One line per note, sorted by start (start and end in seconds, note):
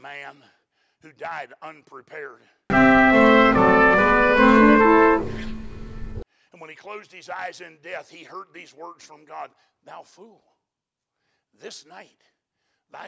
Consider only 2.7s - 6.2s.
2.70 3.95 C4
2.70 3.12 C4
2.70 3.13 G4
2.70 3.53 E5
3.12 3.54 A3
3.12 3.55 C5
3.53 3.96 F#3
3.53 3.96 A4
3.53 4.37 D5
3.96 4.35 G#3
3.96 4.38 B3
3.96 4.79 B4
4.35 5.18 A3
4.35 4.59 C4
4.35 5.21 C5
4.59 4.79 D4
4.79 5.23 E4
4.79 5.20 A4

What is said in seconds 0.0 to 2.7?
man who died unprepared.